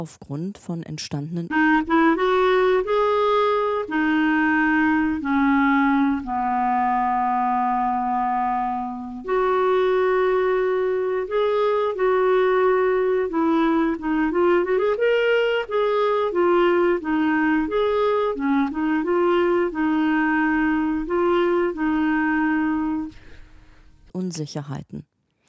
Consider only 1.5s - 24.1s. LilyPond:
\new Staff \with { instrumentName = "clarinet" } { \time 4/4 \tempo 4 = 89 dis'8 e'8 fis'4 gis'4. dis'8~ | dis'4. cis'4. b4~ | b2.~ b8 fis'8~ | fis'2~ fis'8 gis'4 fis'8~ |
fis'4. e'4 dis'8 f'8 fis'16 gis'16 | ais'4 gis'4 f'4 dis'4 | gis'4 cis'8 dis'8 f'4 dis'4~ | dis'4 f'4 dis'2 | }